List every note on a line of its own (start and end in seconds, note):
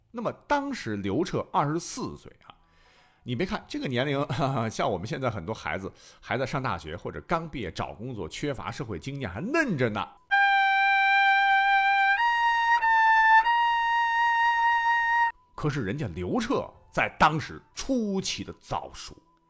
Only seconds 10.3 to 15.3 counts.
10.30 12.17 G5
12.17 12.79 A#5
12.81 13.43 A5
13.44 15.31 A#5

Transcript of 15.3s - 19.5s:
可是人家刘彻在当时出奇的早熟。